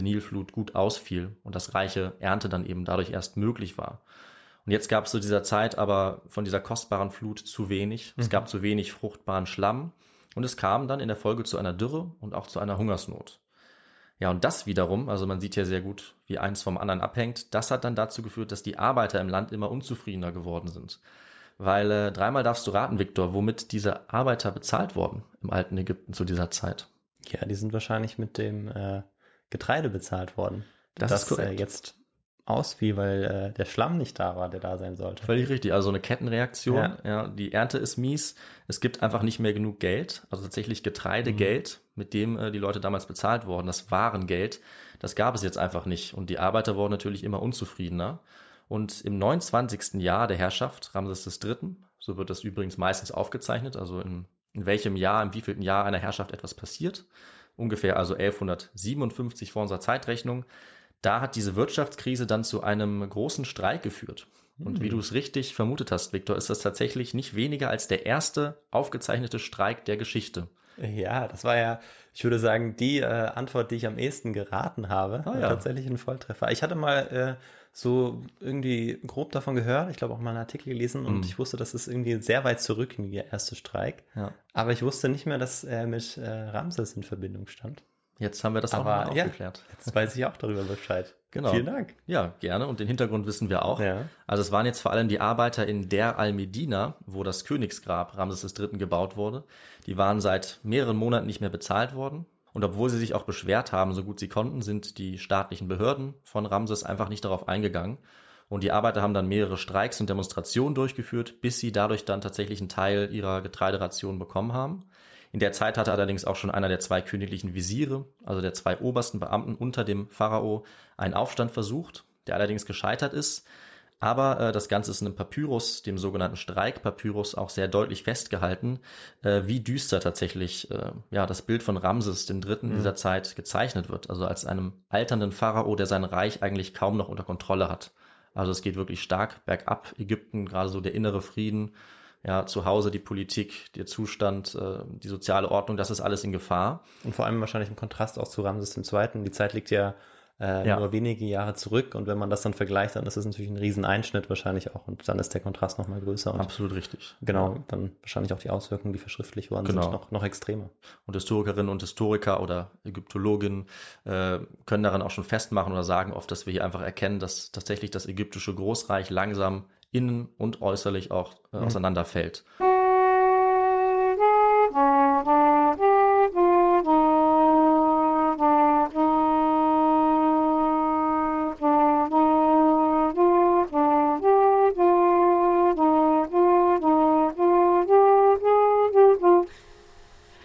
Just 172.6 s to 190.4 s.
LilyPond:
\new Staff \with { instrumentName = "saxophone" } { \time 4/4 \tempo 4 = 114 fis'2. gis'4 | cis'4 d'4 g'4 f'4 | dis'2. d'4 | dis'1~ |
dis'4 d'4 dis'2 | f'4 d'4 g'4 f'4~ | f'4 dis'4 f'4 dis'4 | f'4 g'4 gis'4 g'8 f'8 | }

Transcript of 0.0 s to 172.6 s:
Nilflut gut ausfiel und das reiche Ernte dann eben dadurch erst möglich war. Und jetzt gab es zu dieser Zeit aber von dieser kostbaren Flut zu wenig. Mhm. Es gab zu wenig fruchtbaren Schlamm und es kam dann in der Folge zu einer Dürre und auch zu einer Hungersnot. Ja, und das wiederum, also man sieht ja sehr gut, wie eins vom anderen abhängt, das hat dann dazu geführt, dass die Arbeiter im Land immer unzufriedener geworden sind. Weil äh, dreimal darfst du raten, Viktor, womit diese Arbeiter bezahlt wurden im alten Ägypten zu dieser Zeit. Ja, die sind wahrscheinlich mit dem äh, Getreide bezahlt worden. Das, das ist korrekt. Äh, jetzt ausfiel, weil äh, der Schlamm nicht da war, der da sein sollte. Völlig richtig, also eine Kettenreaktion. Ja. ja, die Ernte ist mies. Es gibt einfach nicht mehr genug Geld, also tatsächlich Getreidegeld, mhm. mit dem äh, die Leute damals bezahlt wurden. Das Warengeld, das gab es jetzt einfach nicht. Und die Arbeiter wurden natürlich immer unzufriedener. Und im 29. Jahr der Herrschaft Ramses III., so wird das übrigens meistens aufgezeichnet, also in, in welchem Jahr, im wievielten Jahr einer Herrschaft etwas passiert, ungefähr also 1157 vor unserer Zeitrechnung, da hat diese Wirtschaftskrise dann zu einem großen Streik geführt. Und wie hm. du es richtig vermutet hast, Viktor, ist das tatsächlich nicht weniger als der erste aufgezeichnete Streik der Geschichte. Ja, das war ja, ich würde sagen, die äh, Antwort, die ich am ehesten geraten habe. Ah, ja. Tatsächlich ein Volltreffer. Ich hatte mal äh, so irgendwie grob davon gehört, ich glaube auch mal einen Artikel gelesen und mm. ich wusste, dass es irgendwie sehr weit zurück in der erste Streik. Ja. Aber ich wusste nicht mehr, dass er mit äh, Ramses in Verbindung stand. Jetzt haben wir das Aber, auch ja, aufgeklärt. Jetzt weiß ich auch darüber Bescheid. Genau. Vielen Dank. Ja, gerne. Und den Hintergrund wissen wir auch. Ja. Also es waren jetzt vor allem die Arbeiter in Der al-Medina, wo das Königsgrab Ramses III. gebaut wurde. Die waren seit mehreren Monaten nicht mehr bezahlt worden. Und obwohl sie sich auch beschwert haben, so gut sie konnten, sind die staatlichen Behörden von Ramses einfach nicht darauf eingegangen. Und die Arbeiter haben dann mehrere Streiks und Demonstrationen durchgeführt, bis sie dadurch dann tatsächlich einen Teil ihrer Getreideration bekommen haben. In der Zeit hatte allerdings auch schon einer der zwei königlichen Visiere, also der zwei obersten Beamten unter dem Pharao, einen Aufstand versucht, der allerdings gescheitert ist. Aber äh, das Ganze ist in einem Papyrus, dem sogenannten Streikpapyrus, auch sehr deutlich festgehalten, äh, wie düster tatsächlich äh, ja das Bild von Ramses dem Dritten mhm. dieser Zeit gezeichnet wird. Also als einem alternden Pharao, der sein Reich eigentlich kaum noch unter Kontrolle hat. Also es geht wirklich stark bergab. Ägypten, gerade so der innere Frieden, ja, zu Hause die Politik, der Zustand, äh, die soziale Ordnung, das ist alles in Gefahr. Und vor allem wahrscheinlich im Kontrast auch zu Ramses II. Die Zeit liegt ja äh, ja. nur wenige Jahre zurück und wenn man das dann vergleicht, dann ist es natürlich ein Rieseneinschnitt wahrscheinlich auch und dann ist der Kontrast noch mal größer. Und Absolut richtig. Genau, dann wahrscheinlich auch die Auswirkungen, die verschriftlich worden genau. sind, noch, noch extremer. Und Historikerinnen und Historiker oder Ägyptologinnen äh, können daran auch schon festmachen oder sagen oft, dass wir hier einfach erkennen, dass tatsächlich das ägyptische Großreich langsam innen und äußerlich auch äh, mhm. auseinanderfällt.